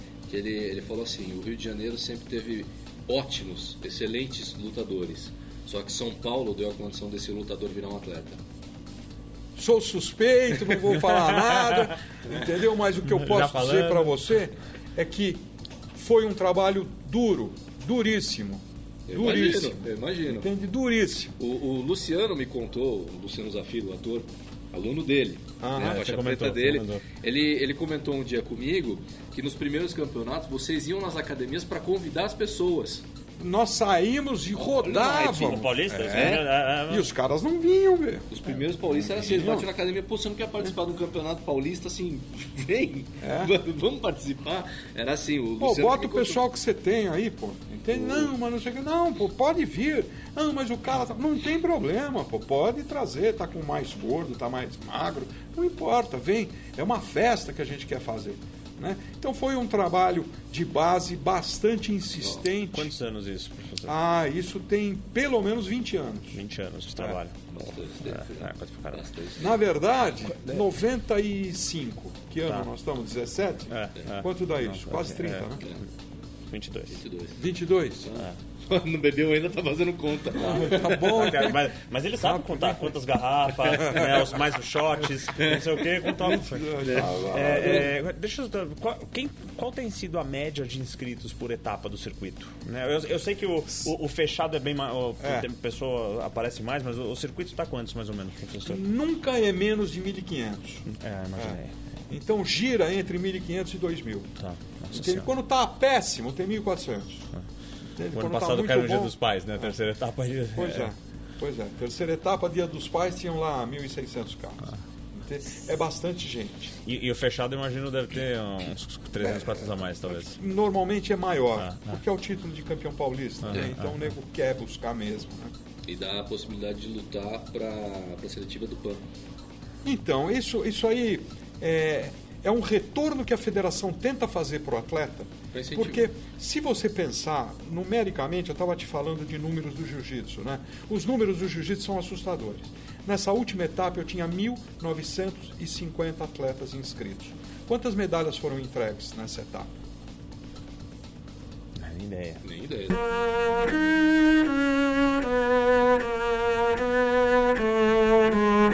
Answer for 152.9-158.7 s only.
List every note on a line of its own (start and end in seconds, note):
152.90 153.68 A#3
153.70 154.45 D#4
154.45 155.22 C#4
155.22 156.00 B3
156.01 156.77 A#3
156.77 157.55 B3
157.57 158.32 A3
158.32 158.71 G#3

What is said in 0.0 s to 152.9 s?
que ele, ele falou assim: o Rio de Janeiro sempre teve ótimos, excelentes lutadores. Só que São Paulo deu a condição desse lutador virar um atleta. Sou suspeito, não vou falar nada, entendeu? Mas o que eu posso dizer para você é que foi um trabalho duro, duríssimo. Eu duríssimo. imagino, eu imagino. Entende? Duríssimo. O, o Luciano me contou, o Luciano Zafiro, o ator, aluno dele, Ah, né, você faixa preta dele, ele, ele comentou um dia comigo que nos primeiros campeonatos vocês iam nas academias para convidar as pessoas. Nós saímos e rodávamos. Paulista? É. É, é, E os caras não vinham, velho. Os primeiros paulistas eram assim, eles batiam na academia, pô, você não quer participar de um campeonato paulista, assim, vem, vamos participar. Era assim, o Pô, Luciano bota o contou. pessoal que você tem aí, pô. Entende? Não, mas não sei o que. Não, pô, pode vir. Não, mas o cara. tá- Não tem problema, pô. Pode trazer. Tá com mais gordo, tá mais magro. Não importa, vem. É uma festa que a gente quer fazer. Né? Então foi um trabalho de base bastante insistente. Quantos anos isso, professor? Ah, isso tem pelo menos 20 anos. 20 anos de trabalho. É, né? é. Bastante. Na verdade, 95. Que ano Tá. nós estamos? 17? É, é. Quanto dá isso? Quase 30, é. né? 22. 22. 22. Não bebeu ainda, tá fazendo conta. Tá bom, Cara, mas, mas ele sabe contar quantas garrafas, né, os mais os shots, não sei o que, contar. É, é, deixa eu. Qual, quem, qual tem sido a média de inscritos por etapa do circuito? Né, Eu, eu sei que o, o, o fechado é bem mais. O, É. pessoa aparece mais, mas o, o circuito está quantos mais ou menos, professor? Nunca é menos de 1.500. É, imaginei. Então gira entre 1.500 e 2.000. Tá. Nossa. Quando tá péssimo, tem 1.400. Entende? O ano Quando tá passado muito caiu o Dia dos Pais, né? A terceira etapa. Pois é. Pois é. Terceira etapa, dia dos pais, tinham lá 1.600 carros. ter. É bastante gente. E, e o fechado, imagino, deve ter uns 300, 400 a mais, talvez. Normalmente é maior, Ah, ah. porque é o título de campeão paulista, né? então o nego quer buscar mesmo. Né? E dá a possibilidade de lutar para a seletiva do PAN. Então, isso, isso aí é, é um retorno que a federação tenta fazer para o atleta. Porque se você pensar numericamente, eu estava te falando de números do jiu-jitsu, né? Os números do jiu-jitsu são assustadores. Nessa última etapa eu tinha 1.950 atletas inscritos. Quantas medalhas foram entregues nessa etapa? Não, nem ideia. Nem ideia.